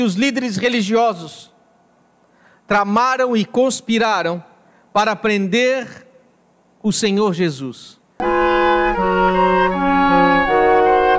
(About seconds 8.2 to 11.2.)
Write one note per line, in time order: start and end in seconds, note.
8.20 8.95 G#3
8.20 8.95 F4
8.20 8.93 B4
8.20 8.96 G#5
8.93 10.07 F#3
8.93 9.73 F#4
8.93 9.31 A#4
8.93 9.72 A#5
9.33 9.70 C5
9.70 10.46 C#4
9.70 10.82 C#5
9.70 10.45 G#5
10.07 10.44 F3
10.45 11.18 D#3
10.45 11.18 F#4
10.45 11.18 F#5
10.85 11.18 C5